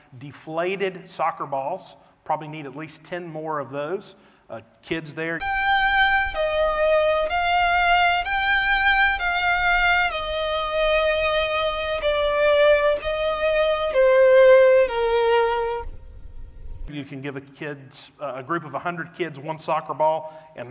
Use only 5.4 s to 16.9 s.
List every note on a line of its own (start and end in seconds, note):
5.40 6.34 G5
6.34 7.29 D#5
7.29 8.24 F5
8.24 9.19 G5
9.19 10.10 F5
10.10 12.01 D#5
12.01 12.97 D5
13.01 13.93 D#5
13.93 14.88 C5
14.88 15.83 A#4